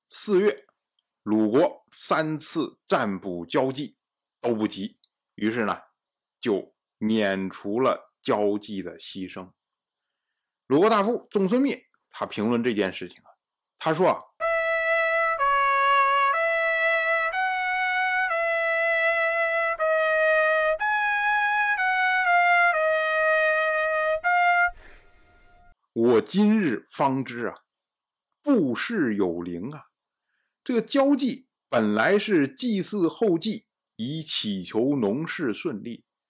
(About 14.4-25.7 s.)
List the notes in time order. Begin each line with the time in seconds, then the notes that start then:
14.40 E5
15.38 C#5
16.33 E5
17.32 F#5
18.29 E5
19.79 D#5
20.79 G#5
21.77 F#5
22.25 F5
22.73 D#5
24.23 F5